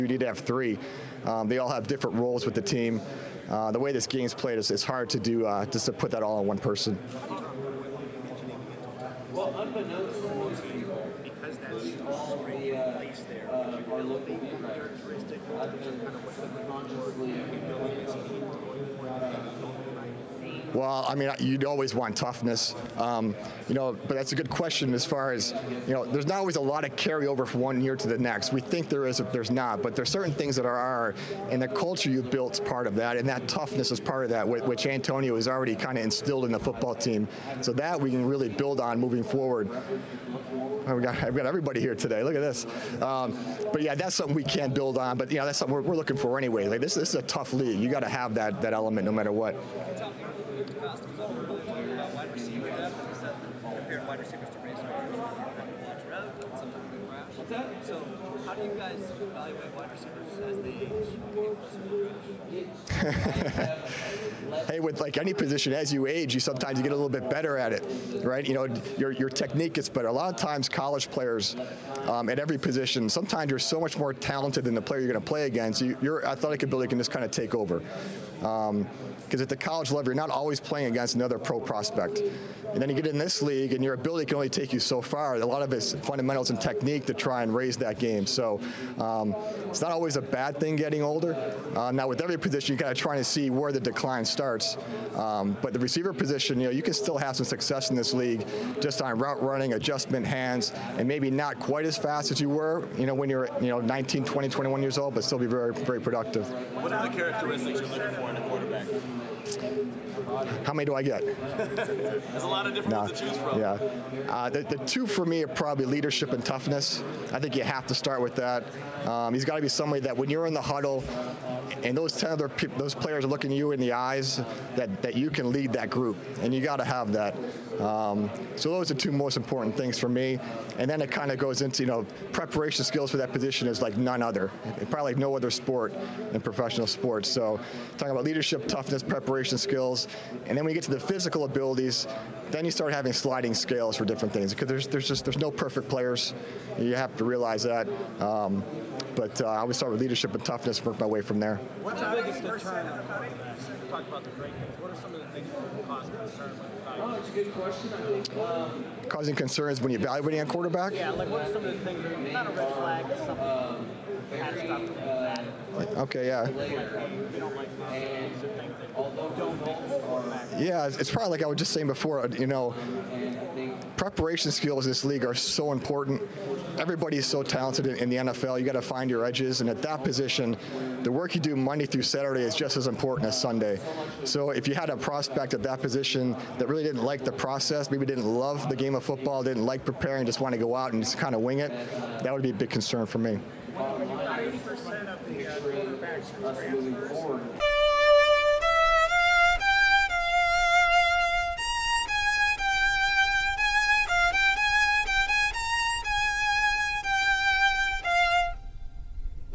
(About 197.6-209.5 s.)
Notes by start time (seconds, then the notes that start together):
197.60 D5
198.61 E5
199.08 F5
199.59 G5
200.09 F5
201.57 A#5
202.07 G#5
202.58 G5
203.57 G#5
204.08 F5
204.32 G5
204.56 G#5
205.06 G5
205.28 G#5
205.53 A#5
206.04 G#5
207.03 G5
208.04 F5